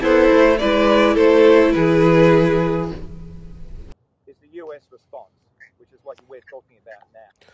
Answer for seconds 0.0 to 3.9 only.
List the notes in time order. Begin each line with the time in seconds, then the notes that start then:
0.00 B3 E4 A4 C5
0.31 A3
0.58 G#3 E4 B4 D5
1.14 A3 A4 C5
1.72 E3 G#4 B4